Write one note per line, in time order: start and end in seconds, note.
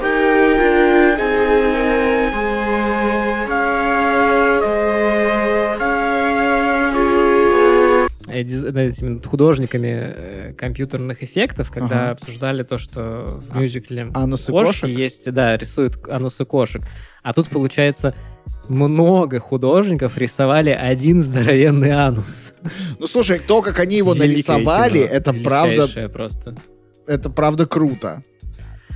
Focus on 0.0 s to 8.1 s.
0.00 0.59 D#4
0.00 0.57 G4
0.00 1.14 A#4
0.00 1.18 G5
0.57 1.18 D4
0.57 1.15 F4
1.14 2.32 C4
1.14 2.31 D#4
1.14 1.72 G#4
1.14 3.49 G#5
1.73 2.31 A#4
2.32 3.47 G#3
2.32 6.93 G#4
2.32 3.47 C5
3.47 4.62 C#4
3.47 4.62 C#5
3.47 4.60 F5
4.60 5.79 G#3
4.60 5.77 C5
4.60 5.75 D#5
5.78 7.51 C#4
5.78 6.92 C#5
5.78 6.93 F5
6.92 8.08 F4
6.92 8.07 G#4
6.92 8.08 C#5
7.51 8.08 B3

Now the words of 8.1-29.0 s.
э, над этими над художниками э, компьютерных эффектов, когда Ага. обсуждали то, что в мюзикле анусы кошки кошек? есть, да, рисуют анусы кошек. А тут, получается, много художников рисовали один здоровенный анус. Ну, слушай, то, как они его Великое нарисовали, кино, это правда, просто. это правда круто.